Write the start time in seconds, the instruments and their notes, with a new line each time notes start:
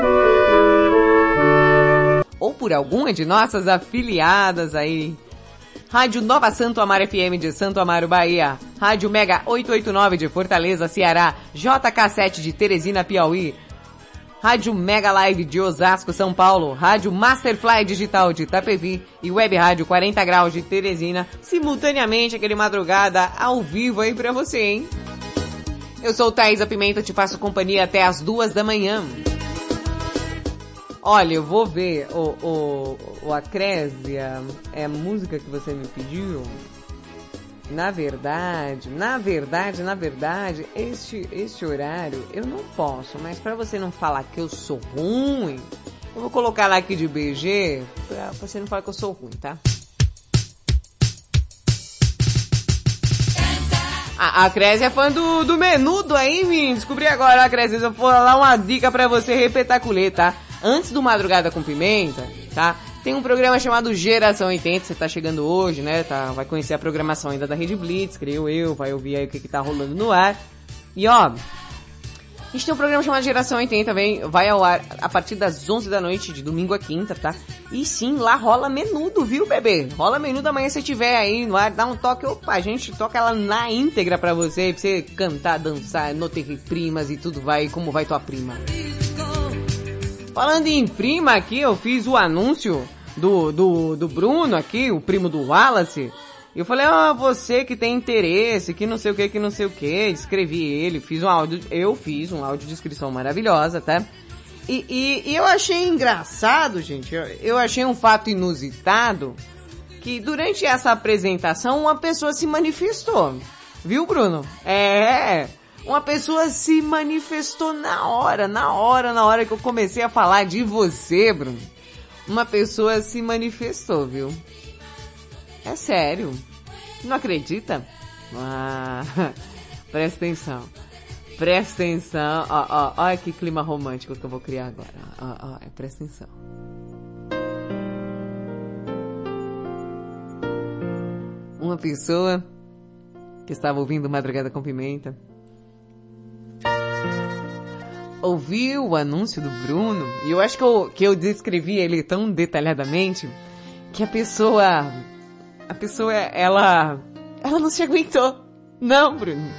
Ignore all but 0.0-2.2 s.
0.00 tuba B3, clarinet F#4, oboe B4, flute D5
0.22 tuba A3
0.46 tuba G#3, clarinet E4
0.89 tuba A3, oboe A4, flute C#5
1.35 tuba D3, clarinet F#4, flute D5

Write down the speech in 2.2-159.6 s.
ou por alguma de nossas afiliadas aí. Rádio Nova Santo Amaro FM de Santo Amaro, Bahia. Rádio Mega 889 de Fortaleza, Ceará. JK7 de Teresina, Piauí. Rádio Mega Live de Osasco, São Paulo, Rádio Masterfly Digital de Itapevi e Web Rádio 40 Graus de Teresina, simultaneamente aquele madrugada ao vivo aí pra você, hein? Eu sou Thaisa Pimenta, te faço companhia até as duas da manhã. Olha, eu vou ver o, o, o Acrésia, é a música que você me pediu? Na verdade, na verdade, na verdade, este, este horário eu não posso, mas para você não falar que eu sou ruim, eu vou colocar lá aqui de BG, pra você não falar que eu sou ruim, tá? A, a Crésia é fã do, do menudo aí, menino. Descobri agora, a Crésia. Eu vou falar uma dica pra você repetaculê, tá? Antes do Madrugada com Pimenta, tá? Tem um programa chamado Geração 80, você tá chegando hoje, né? Tá, vai conhecer a programação ainda da Rede Blitz, creio eu, vai ouvir aí o que, que tá rolando no ar. E ó, a gente tem um programa chamado Geração 80 também, vai ao ar a partir das 11 da noite, de domingo a quinta, tá? E sim, lá rola menudo, viu, bebê? Rola menudo amanhã se tiver aí no ar, dá um toque, opa, a gente toca ela na íntegra pra você, pra você cantar, dançar, no ter primas e tudo vai, como vai tua prima. Falando em prima aqui, eu fiz o anúncio do, do, do Bruno aqui, o primo do Wallace. Eu falei, ah, você que tem interesse, que não sei o que, que não sei o que, escrevi ele, fiz um áudio, eu fiz um áudio de descrição maravilhosa, tá? E, e, e eu achei engraçado, gente, eu, eu achei um fato inusitado, que durante essa apresentação uma pessoa se manifestou. Viu, Bruno? É, uma pessoa se manifestou na hora, na hora, na hora que eu comecei a falar de você, Bruno. Uma pessoa se manifestou, viu? É sério. Não acredita? Ah, presta atenção. Presta atenção. Ó, ó, olha que clima romântico que eu vou criar agora. Ó, ó, presta atenção. Uma pessoa que estava ouvindo Madrugada com Pimenta ouviu o anúncio do Bruno, e eu acho que eu, que eu descrevi ele tão detalhadamente, que a pessoa, a pessoa, ela, ela não se aguentou. Não, Bruno.